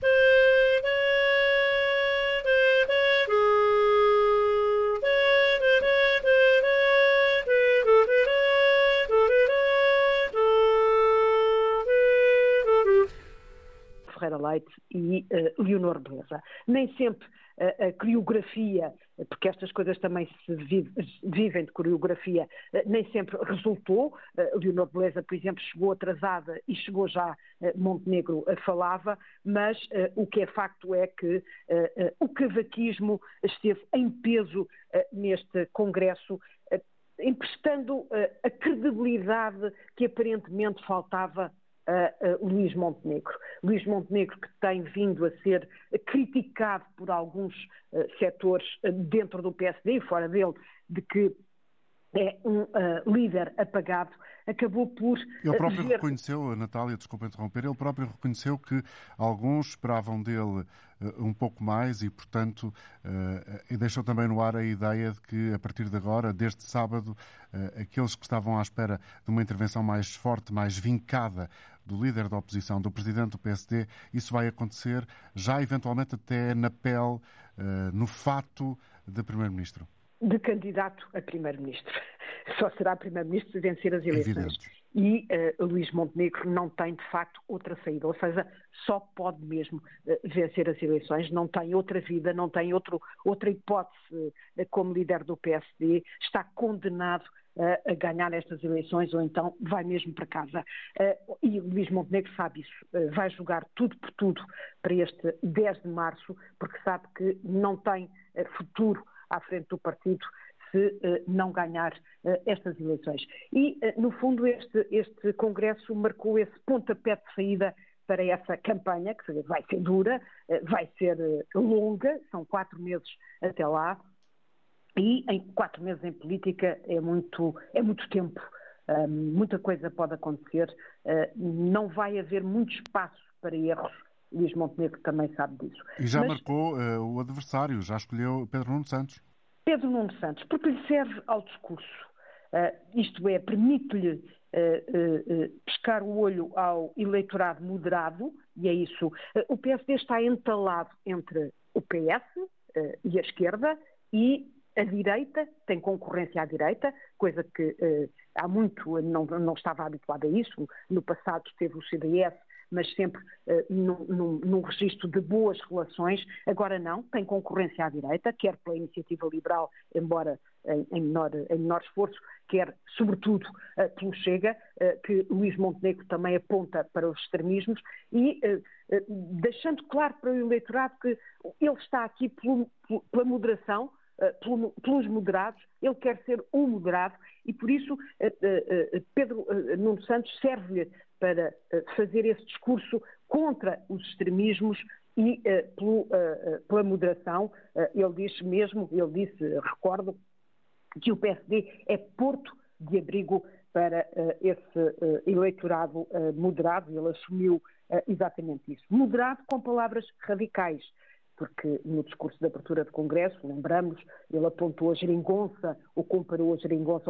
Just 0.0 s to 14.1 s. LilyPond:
\new Staff \with { instrumentName = "clarinet" } { \time 4/4 \tempo 4 = 147 c''2 cis''2~ | cis''2 c''4 cis''4 | gis'1~ | gis'16 cis''4. c''8 cis''4 c''8.~ |
c''16 cis''2 b'4 a'8 b'16~ | b'16 cis''2 a'8 b'8 cis''8.~ | cis''4~ cis''16 a'2~ a'8.~ | a'4 b'2 a'8 g'8 | }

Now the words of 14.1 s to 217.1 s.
Ferreira Leite e Leonor Beleza. Nem sempre a, coreografia, porque estas coisas também se vive, vivem de coreografia, eh, nem sempre resultou. Eh, Leonor Beleza, por exemplo, chegou atrasada e chegou já, eh, Montenegro falava, mas o que é facto é que o cavaquismo esteve em peso neste Congresso emprestando a credibilidade que aparentemente faltava uh, uh, Luís Montenegro. Luís Montenegro que tem vindo a ser criticado por alguns uh, setores dentro do PSD e fora dele, de que é um uh, líder apagado, acabou por. Ele próprio ver... reconheceu, Natália, desculpa interromper, ele próprio reconheceu que alguns esperavam dele uh, um pouco mais e, portanto, uh, e deixou também no ar a ideia de que, a partir de agora, desde sábado, aqueles que estavam à espera de uma intervenção mais forte, mais vincada do líder da oposição, do presidente do PSD, isso vai acontecer já eventualmente até na pele, no fato de primeiro-ministro de candidato a primeiro-ministro. Só será primeiro-ministro se vencer as eleições. Evidente. E uh, Luís Montenegro não tem, de facto, outra saída. Ou seja, só pode mesmo uh, vencer as eleições, não tem outra vida, não tem outro, outra hipótese uh, como líder do PSD, está condenado a ganhar estas eleições ou então vai mesmo para casa. E Luís Montenegro sabe isso, vai jogar tudo por tudo para este 10 de março, porque sabe que não tem futuro à frente do partido se uh, não ganhar uh, estas eleições. E, no fundo, este, este Congresso marcou esse pontapé de saída para essa campanha, que vai ser dura, vai ser longa, são quatro meses até lá, e em quatro meses em política é muito, é muito tempo. muita coisa pode acontecer, não vai haver muito espaço para erros Luís Montenegro também sabe disso. E já Mas, marcou uh, o adversário, já escolheu Pedro Nuno Santos. Pedro Nuno Santos, porque lhe serve ao discurso. Uh, isto é, permite-lhe uh, pescar o olho ao eleitorado moderado, e é isso. o PSD está entalado entre o PS e a esquerda e a direita, tem concorrência à direita, coisa que há muito não, não estava habituada a isso. No passado teve o CDS mas sempre uh, num, registro de boas relações. Agora não, tem concorrência à direita, quer pela iniciativa liberal, embora em, em, menor, em menor, esforço, quer, sobretudo, uh, pelo Chega, uh, que Luís Montenegro também aponta para os extremismos, e deixando claro para o eleitorado que ele está aqui pelo, pela moderação, pelos moderados, ele quer ser um moderado e por isso Pedro Nuno Santos serve-lhe para eh, fazer esse discurso contra os extremismos e pela moderação. ele diz mesmo, ele disse, recordo, que o PSD é porto de abrigo para esse eleitorado moderado, ele assumiu exatamente isso. Moderado com palavras radicais porque no discurso de abertura de Congresso, lembramos, ele apontou a geringonça, ou comparou a geringonça